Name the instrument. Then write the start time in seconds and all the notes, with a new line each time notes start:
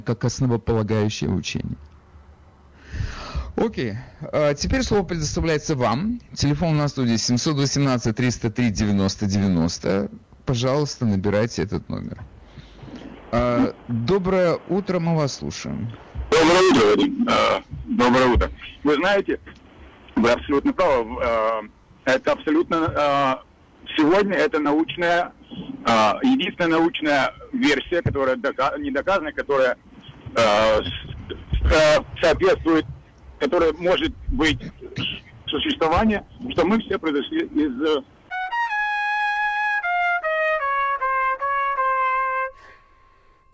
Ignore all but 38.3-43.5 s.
trumpet
38.30 F#5
38.51 A#5
38.68 G#5
39.82 F5
40.22 D#5
40.59 C#5
41.00 C5
41.39 C#5
41.76 C5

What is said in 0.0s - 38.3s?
как основополагающее учение. Окей. А теперь слово предоставляется вам. Телефон на студии 718 303 90 90. Пожалуйста, набирайте этот номер. А, доброе утро, мы вас слушаем. Доброе утро, Вадим. А, доброе утро. Вы знаете, вы абсолютно правы. Это абсолютно... Сегодня это научная, единственная научная версия, которая не доказана, которая соответствует, которая может быть существование, что мы все произошли из